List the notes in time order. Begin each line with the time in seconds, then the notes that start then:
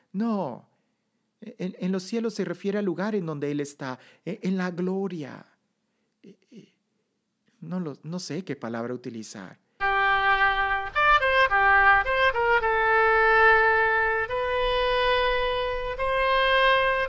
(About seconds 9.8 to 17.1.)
9.80 G4
10.94 D5
11.20 C5
11.49 G4
12.05 C5
12.33 A#4
12.61 A4
14.29 B4
15.97 C5